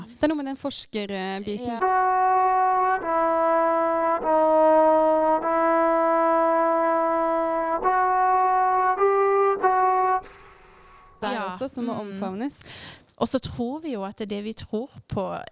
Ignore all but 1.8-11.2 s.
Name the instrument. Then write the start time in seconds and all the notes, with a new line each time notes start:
trombone
1.80 F#4
3.01 E4
4.22 D#4
5.41 E4
7.83 F#4
8.97 G4
9.62 F#4